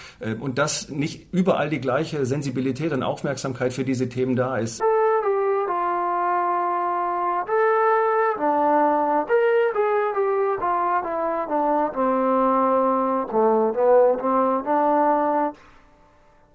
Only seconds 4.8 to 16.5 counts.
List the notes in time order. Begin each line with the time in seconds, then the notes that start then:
4.80 A4
5.22 G4
5.67 F4
7.46 A4
8.37 D4
9.28 A#4
9.74 G#4
10.13 G4
10.60 F4
11.03 E4
11.48 D4
11.93 C4
13.32 A3
13.73 B3
14.19 C4
14.63 D4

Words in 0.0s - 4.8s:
Äh, und dass nicht überall die gleiche Sensibilität und Aufmerksamkeit für diese Themen da ist,